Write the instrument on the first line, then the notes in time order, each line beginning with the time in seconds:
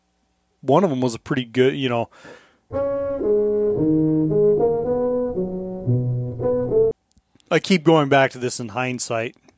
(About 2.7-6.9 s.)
tuba
2.72 C#4
3.22 G#3
3.76 D#3
4.29 G#3
4.58 A#3
4.84 B3
5.35 F#3
5.86 B2
6.41 B3
6.70 A3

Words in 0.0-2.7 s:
one of them was a pretty good. You know,